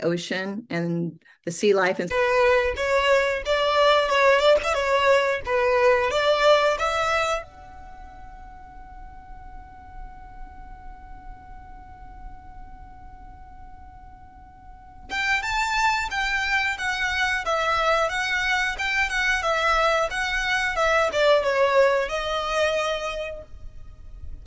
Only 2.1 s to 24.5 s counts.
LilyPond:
\new Staff \with { instrumentName = "violin" } { \time 4/4 \tempo 4 = 90 b'4 cis''4 d''4 cis''8 d''16 e''16 | cis''4 b'4 d''4 e''4 | fis''1~ | fis''1~ |
fis''2.~ fis''8 g''8 | a''4 g''4 fis''4 e''4 | fis''4 g''8 fis''8 e''4 fis''4 | e''8 d''8 cis''4 dis''2 | }